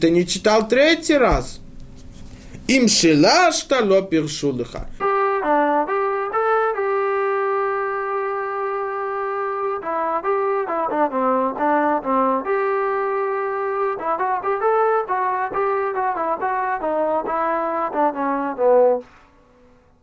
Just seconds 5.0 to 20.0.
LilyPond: \new Staff \with { instrumentName = "trombone" } { \time 4/4 \tempo 4 = 137 g'4 d'4 g'4 a'4 | g'1~ | g'2. e'4 | g'4 e'8 d'8 c'4 d'4 |
c'4 g'2.~ | g'8 e'8 fis'8 g'8 a'4 fis'4 | g'4 fis'8 e'8 fis'4 dis'4 | e'4. d'8 cis'4 b4 | }